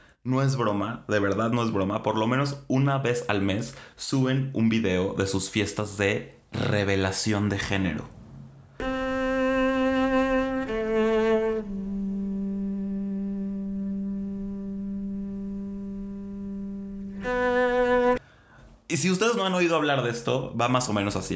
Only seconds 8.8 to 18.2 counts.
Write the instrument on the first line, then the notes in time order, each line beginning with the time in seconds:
cello
8.80 C4
10.67 A3
11.61 G3
17.23 B3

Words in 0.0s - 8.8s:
No es broma, de verdad no es broma. Por lo menos una vez al mes suben un video de sus fiestas de revelación de género.